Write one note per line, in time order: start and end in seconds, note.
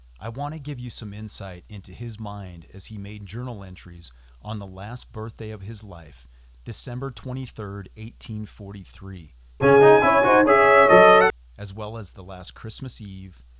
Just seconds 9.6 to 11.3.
9.60 10.02 C#3
9.60 9.81 C#4
9.60 10.02 G#4
9.60 10.47 G#5
9.81 10.01 D#4
10.01 10.23 C#4
10.01 10.22 E4
10.01 10.26 C#5
10.23 10.45 D#4
10.23 10.45 F#4
10.23 10.43 C5
10.43 10.88 C#4
10.43 10.89 G#4
10.43 11.29 C#5
10.43 10.88 E5
10.88 11.30 F#3
10.88 11.30 A4
10.88 11.20 D#5
11.20 11.30 F#5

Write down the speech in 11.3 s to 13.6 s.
as well as the last Christmas Eve